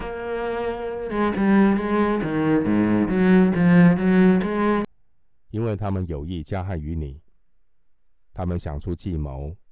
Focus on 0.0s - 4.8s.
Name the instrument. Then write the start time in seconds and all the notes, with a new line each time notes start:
cello
0.00 A#3
1.10 G#3
1.36 G3
1.76 G#3
2.22 D#3
2.64 G#2
3.08 F#3
3.55 F3
3.96 F#3
4.42 G#3